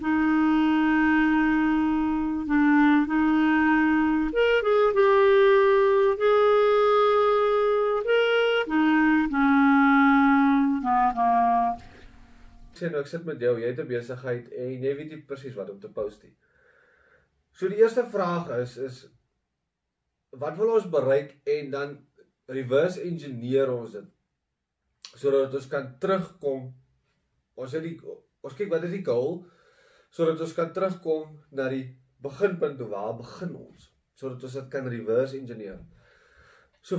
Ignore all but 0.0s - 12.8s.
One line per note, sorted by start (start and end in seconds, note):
0.00 2.46 D#4
2.46 3.06 D4
3.06 4.30 D#4
4.32 4.62 A#4
4.62 4.93 G#4
4.93 6.17 G4
6.17 8.02 G#4
8.04 8.66 A#4
8.66 9.28 D#4
9.29 10.81 C#4
10.81 11.12 B3
11.13 11.75 A#3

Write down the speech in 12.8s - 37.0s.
sê nou ek sit met jou, jy het 'n besigheid en jy weet nie presies wat om te post nie. So die eerste vraag is is wat wil ons bereik en dan reverse engineer ons dit sodat ons kan terugkom. Ons het die ons kyk wat is die goal sodat ons kan terugkom na die beginpunt waar begin ons sodat ons dit kan reverse engineer. So